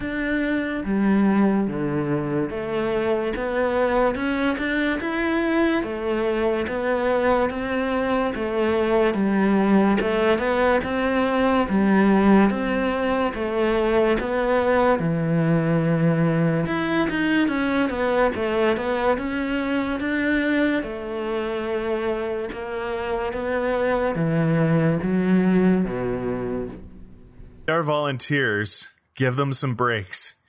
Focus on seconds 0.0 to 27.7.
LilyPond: \new Staff \with { instrumentName = "cello" } { \time 4/4 \tempo 4 = 72 d'4 g4 d4 a4 | b4 cis'8 d'8 e'4 a4 | b4 c'4 a4 g4 | a8 b8 c'4 g4 c'4 |
a4 b4 e2 | e'8 dis'8 cis'8 b8 a8 b8 cis'4 | d'4 a2 ais4 | b4 e4 fis4 b,4 | }